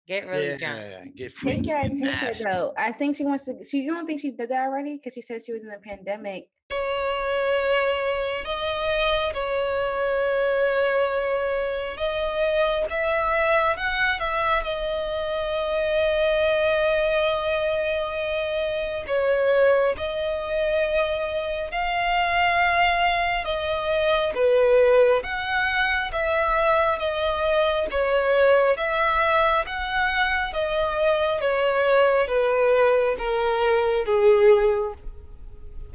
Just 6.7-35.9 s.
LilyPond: \new Staff \with { instrumentName = "violin" } { \time 4/4 \tempo 4 = 68 cis''2 dis''4 cis''4~ | cis''2 dis''4 e''4 | fis''8 e''8 dis''2.~ | dis''2 cis''4 dis''4~ |
dis''4 f''2 dis''4 | b'4 fis''4 e''4 dis''4 | cis''4 e''4 fis''4 dis''4 | cis''4 b'4 ais'4 gis'4 | }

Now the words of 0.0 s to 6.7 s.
Get really drunk. yeah, get Take freaky, care, get take her though. I think she wants to. She you don't think she did that already? Because she said she was in the pandemic